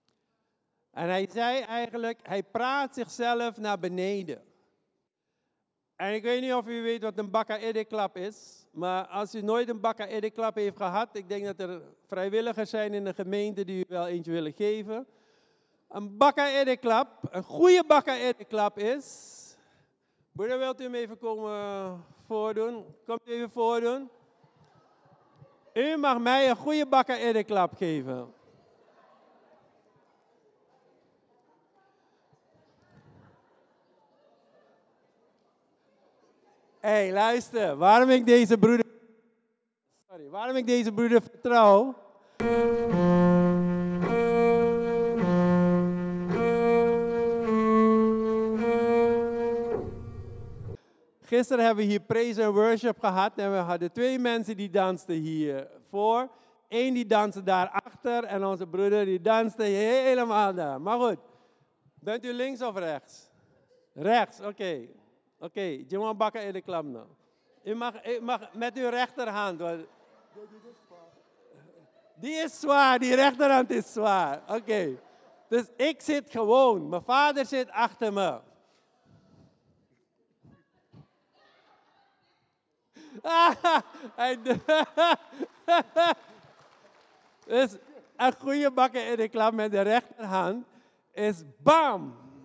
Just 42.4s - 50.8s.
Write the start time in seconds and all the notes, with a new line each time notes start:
42.40 A#3
42.90 F3
44.07 A#3
45.19 F3
46.34 A#3
47.46 A3
48.59 A#3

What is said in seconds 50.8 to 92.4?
Gisteren hebben we hier praise en worship gehad en we hadden twee mensen die dansten hier voor. Eén die danste daarachter en onze broeder die danste helemaal daar. Maar goed, bent u links of rechts? Rechts, oké. Oké, je moet bakken in de klap nou. U mag, u mag met uw rechterhand. Die is zwaar, die rechterhand is zwaar. Oké. Dus ik zit gewoon. Mijn vader zit achter me. dus een goede bakken in de klap met de rechterhand is bam.